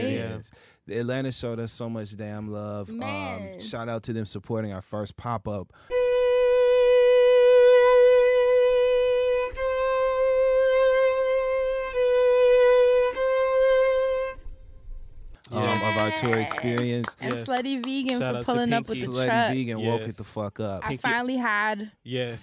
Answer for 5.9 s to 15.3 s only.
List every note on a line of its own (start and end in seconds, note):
5.90 9.50 B4
9.56 11.93 C5
11.93 13.13 B4
13.15 14.35 C5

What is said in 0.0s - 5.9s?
experience. The Atlanta showed us so much damn love. Man. Um, shout out to them supporting our first pop up